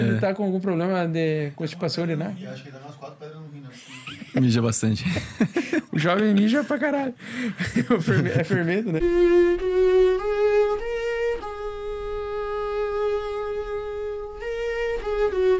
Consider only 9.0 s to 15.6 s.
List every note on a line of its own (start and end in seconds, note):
9.00 9.58 F4
9.59 10.18 F#4
10.18 10.78 G#4
10.79 11.39 A#4
11.41 14.41 G#4
14.41 15.01 A#4
15.02 15.32 G#4
15.32 15.59 F#4